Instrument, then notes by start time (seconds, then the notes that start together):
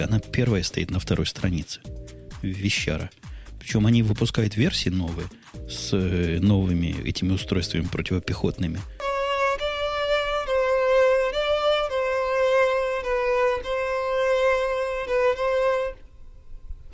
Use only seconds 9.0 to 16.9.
violin
9.00 C#5
9.59 D5
10.46 C5
11.32 D5
11.89 C5
13.03 B4
13.63 C5
15.07 B4
15.35 C5